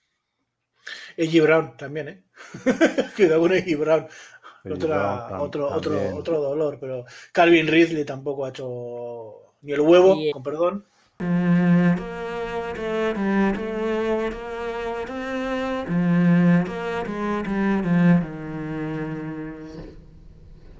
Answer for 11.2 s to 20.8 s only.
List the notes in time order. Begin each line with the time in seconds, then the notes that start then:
11.20 F3
11.97 A#3
12.76 A3
13.15 G3
13.56 A3
14.31 A#3
15.07 C4
15.88 F3
16.66 A#3
17.05 G#3
17.46 G3
17.83 F3
18.21 D#3